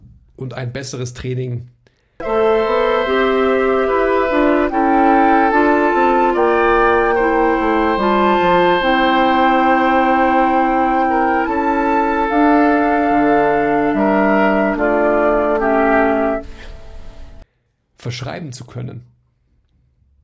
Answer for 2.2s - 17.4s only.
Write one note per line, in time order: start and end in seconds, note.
2.20 2.66 A3
2.20 3.06 A4
2.20 3.87 C5
2.20 4.67 E5
2.66 3.05 B3
3.05 3.87 C4
3.05 4.29 G4
3.87 4.30 E4
3.87 4.69 B4
4.29 4.71 D4
4.29 4.69 F4
4.69 5.51 C#4
4.69 5.51 E4
4.69 6.33 A4
4.69 5.50 G5
5.50 5.92 D4
5.50 7.15 F4
5.50 6.33 A5
5.93 6.34 C4
6.33 7.58 A#3
6.33 7.15 D5
6.33 7.99 G5
7.15 7.98 E4
7.15 11.05 C5
7.59 7.96 A3
7.96 8.37 G3
7.96 8.80 F4
7.96 8.82 A5
8.40 8.80 F3
8.80 11.46 C4
8.80 12.30 E4
8.80 11.44 G5
11.09 11.48 A#4
11.44 12.29 C#4
11.44 13.95 A4
11.44 12.27 A5
12.29 13.10 D4
12.29 15.58 D4
12.29 13.93 F5
13.10 13.92 D3
13.93 14.74 G3
13.93 14.78 A#4
13.93 14.75 E5
14.74 16.39 A3
14.74 15.59 F4
14.74 15.60 D5
15.58 16.40 C#4
15.58 16.41 G4
15.58 16.42 E5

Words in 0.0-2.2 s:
und ein besseres Training